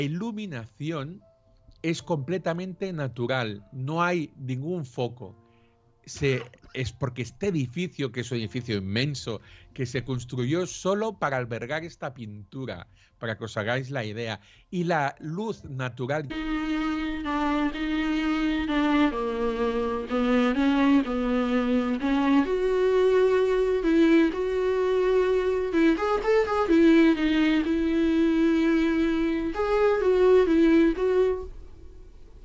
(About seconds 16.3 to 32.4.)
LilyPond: \new Staff \with { instrumentName = "viola" } { \time 4/4 \tempo 4 = 127 dis'2 d'4 dis'4~ | dis'4 d'4 ais2 | b4 cis'4 b2 | cis'4 fis'2. |
e'4 fis'2. | e'8 gis'8 a'8 gis'8 e'4 dis'4 | e'1 | gis'4 fis'4 e'4 fis'4 | }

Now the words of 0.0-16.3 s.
iluminación es completamente natural, no hay ningún foco. Es porque este edificio, que es un edificio inmenso, que se construyó solo para albergar esta pintura, para que os hagáis la idea, y la luz natural